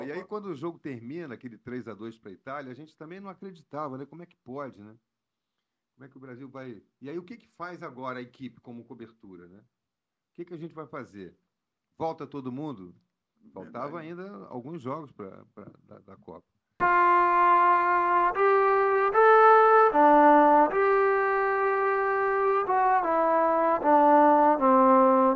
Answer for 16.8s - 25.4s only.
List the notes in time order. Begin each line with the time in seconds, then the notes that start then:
16.80 F4
18.34 G4
19.13 A4
19.92 D4
20.70 G4
22.67 F#4
23.03 E4
23.82 D4
24.58 C4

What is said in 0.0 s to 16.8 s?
e aí quando o jogo termina, aquele 3 a 2 para a Itália, a gente também não acreditava, né? Como é que pode, né? Como é que o Brasil vai... E aí o que que faz agora a equipe como cobertura, né? O que que a gente vai fazer? Volta todo mundo? Faltava ainda alguns jogos pra, pra, da, da Copa.